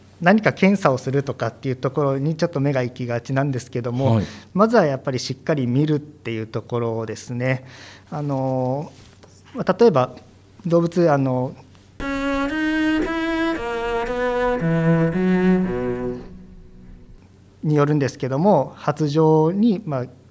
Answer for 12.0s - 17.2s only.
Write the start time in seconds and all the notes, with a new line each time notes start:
12.00 C#4
12.49 D#4
13.05 E4
13.56 A#3
14.07 B3
14.60 E3
15.13 F#3
15.64 B2